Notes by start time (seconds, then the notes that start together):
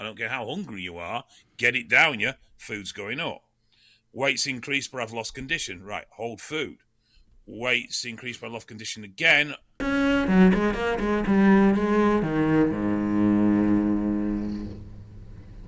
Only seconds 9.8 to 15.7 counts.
9.80 C#4
10.27 F#3
10.54 G#3
10.74 A#3
11.00 G#3
11.27 G3
11.74 G#3
12.22 D#3
12.70 G#2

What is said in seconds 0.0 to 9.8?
I don't care how hungry you are. Get it down you. Food's going up. Weight's increased, but I've lost condition. Right, hold food. Weight's increased, but I've lost condition again.